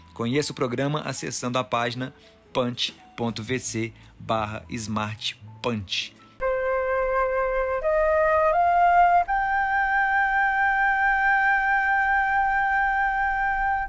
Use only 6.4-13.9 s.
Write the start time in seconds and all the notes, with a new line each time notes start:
6.40 C5
7.82 D#5
8.52 F5
9.27 G5